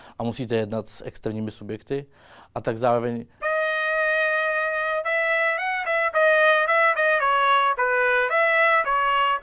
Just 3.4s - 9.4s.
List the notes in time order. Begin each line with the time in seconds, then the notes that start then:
3.41 D#5
5.04 E5
5.57 F#5
5.85 E5
6.13 D#5
6.67 E5
6.95 D#5
7.20 C#5
7.77 B4
8.29 E5
8.84 C#5